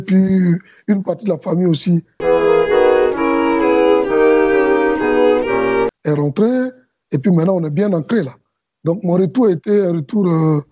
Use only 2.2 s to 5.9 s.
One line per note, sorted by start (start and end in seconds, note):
2.20 2.67 E3
2.20 2.43 B3
2.20 3.12 G#4
2.20 2.68 G#4
2.44 2.67 A#3
2.67 3.14 D#3
2.67 3.10 B3
2.67 3.14 F#4
3.10 4.07 C#3
3.10 3.56 C#4
3.10 4.06 E4
3.16 3.60 A#4
3.60 4.06 B3
3.60 4.04 G#4
4.04 4.50 D#3
4.04 4.99 A#3
4.04 5.44 D#4
4.04 4.96 G4
4.50 4.96 C#3
4.98 5.44 B2
4.98 5.46 B3
4.98 5.41 G#4
5.41 5.89 A#2
5.41 5.89 C#4
5.41 5.89 G4
5.41 5.87 A#4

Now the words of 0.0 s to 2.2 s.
Puis une partie de la famille aussi